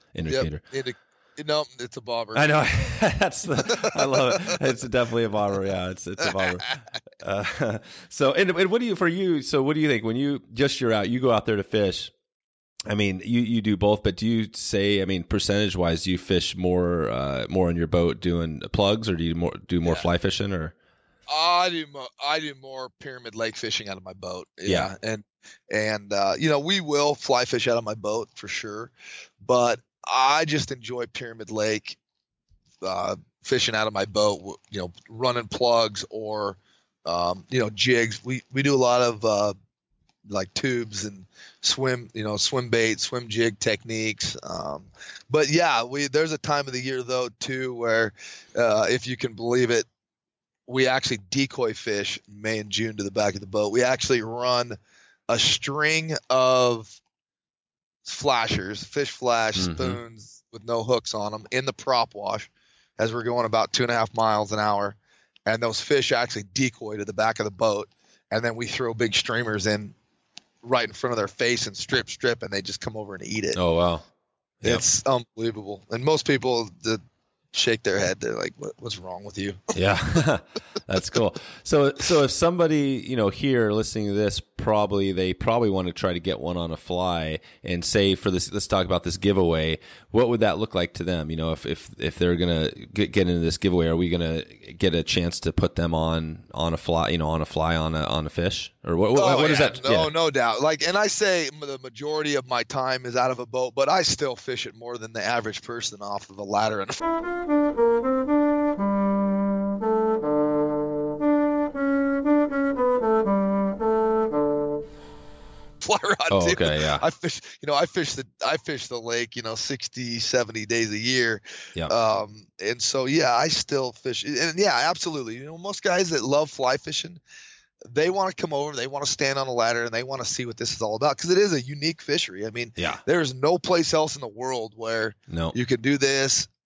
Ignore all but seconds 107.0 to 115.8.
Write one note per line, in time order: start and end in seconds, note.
107.00 107.22 E4
107.22 107.47 F4
107.47 107.72 D4
107.76 108.01 A#3
108.01 108.25 C4
108.25 108.76 D4
108.77 109.79 G3
109.79 110.18 A3
110.21 111.18 D3
111.18 111.70 D4
111.73 112.23 C#4
112.23 112.48 D4
112.49 112.75 C#4
112.75 113.00 B3
113.00 113.24 A3
113.24 113.75 G3
113.79 114.29 A3
114.29 114.81 D3